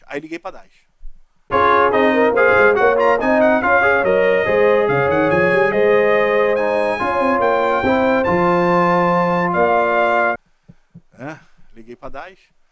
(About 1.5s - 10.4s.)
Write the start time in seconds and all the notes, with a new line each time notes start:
1.50 C#4 F4 G#4 C#5
1.91 C4 D#4 D#5
2.13 A#4
2.30 A#3 C5 F5
2.36 G#4
2.57 G#3
2.74 A#3 F#4 C#5 F#5
2.96 F4 A#5
3.18 C4 D#4 D#5 G#5
3.40 F#5
3.62 C#4 F4 C#5 F5
3.82 G#4
4.03 F#3 A#4 D#5
4.45 G#3 G#4 C5
4.88 C#3 C#5 F5
5.08 D#3 F#5
5.30 F3 G#5
5.52 G3
5.71 G#3 C5 D#5
6.55 D#4 G#5
6.99 C#4 F4 C#5
7.19 C4
7.39 A#3 G5
7.82 C4 E4 C5
8.24 F3 F4 A5
9.52 A#3 D5 F5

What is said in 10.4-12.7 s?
É, liguei pra DAS.